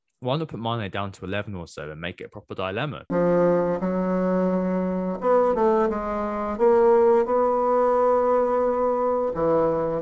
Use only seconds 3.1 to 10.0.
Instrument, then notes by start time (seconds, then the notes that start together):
bassoon
3.10 F3
3.80 F#3
5.20 B3
5.54 A3
5.89 G#3
6.57 A#3
7.25 B3
9.34 E3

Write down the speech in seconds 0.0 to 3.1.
Why not put Mane down to 11 or so and make it a proper dilemma?